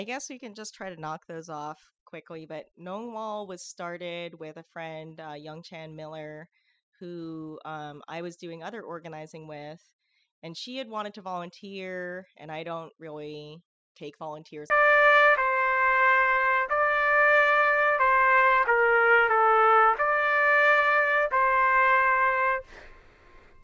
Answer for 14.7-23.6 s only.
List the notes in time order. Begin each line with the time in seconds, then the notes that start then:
14.70 D5
15.37 C5
16.69 D5
17.98 C5
18.67 A#4
19.29 A4
19.98 D5
21.31 C5